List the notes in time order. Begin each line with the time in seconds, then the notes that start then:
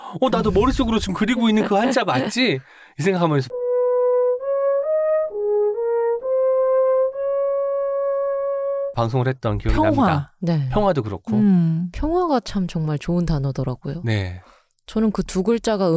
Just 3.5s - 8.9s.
3.50 B4
4.39 C#5
4.83 D#5
5.30 G#4
5.74 A#4
6.21 C5
7.12 C#5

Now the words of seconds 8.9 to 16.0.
방송을 했던 기억이 평화. 납니다. 네. 평화도 그렇고 음. 평화가 참 정말 좋은 단어더라고요. 네 저는 그두 글자가